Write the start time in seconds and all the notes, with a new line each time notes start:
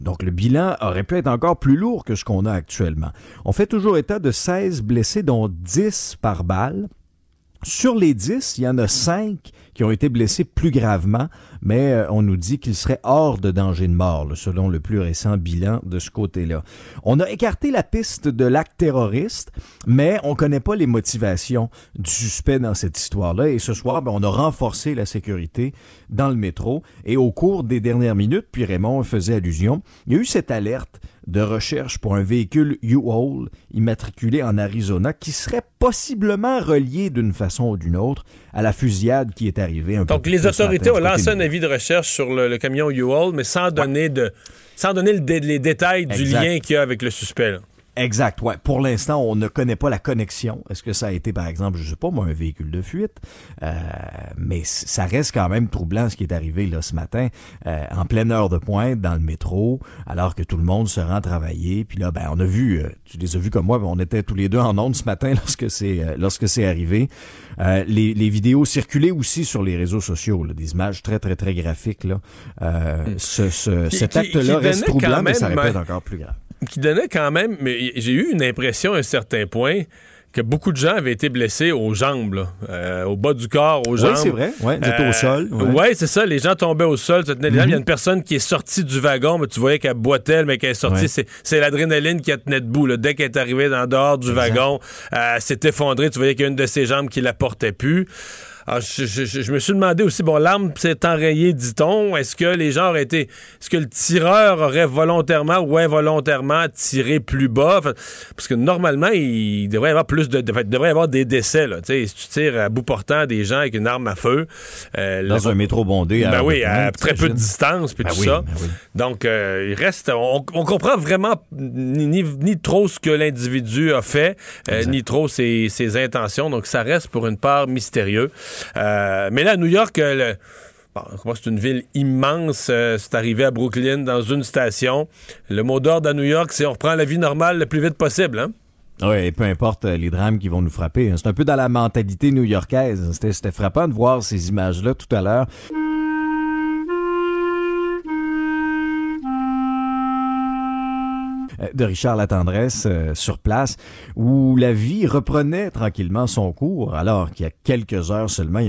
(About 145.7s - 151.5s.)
145.70 D#4
146.85 F4
148.04 D#4
149.20 C4